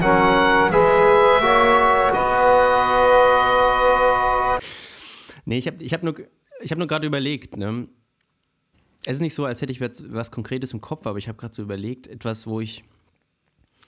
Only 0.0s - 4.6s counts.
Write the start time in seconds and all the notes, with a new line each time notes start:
0.00 F#3 C#4 A#4 F#5
0.71 G#3 G#4 B4 E5
1.40 A#3 F#4 C#5
2.12 B3 B4 D#5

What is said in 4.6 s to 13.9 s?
nee, ich habe ich hab nur, hab nur gerade überlegt, ne? Es ist nicht so, als hätte ich was, was Konkretes im Kopf, aber ich habe gerade so überlegt, etwas, wo ich,